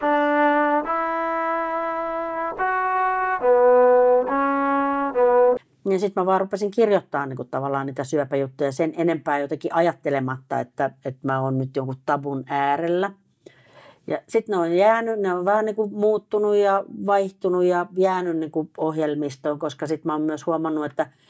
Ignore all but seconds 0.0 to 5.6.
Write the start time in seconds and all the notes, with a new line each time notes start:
0.01 D4
0.84 E4
2.58 F#4
3.41 B3
4.27 C#4
5.13 B3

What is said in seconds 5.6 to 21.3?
Ja sitten mä vaan rupesin kirjoittaa niin kuin tavallaan niitä syöpäjuttuja sen enempää jotenkin ajattelematta, että, että mä oon nyt jonkun tabun äärellä. Ja sitten ne on jäänyt, ne on vähän niin kuin muuttunut ja vaihtunut ja jäänyt niin kuin ohjelmistoon, koska sitten mä oon myös huomannut, että